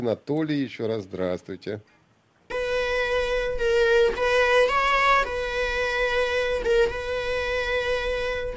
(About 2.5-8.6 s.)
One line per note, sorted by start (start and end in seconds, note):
2.50 3.58 B4
3.58 4.13 A#4
4.16 4.68 B4
4.68 5.23 C#5
5.24 6.62 B4
6.64 6.89 A#4
6.89 8.55 B4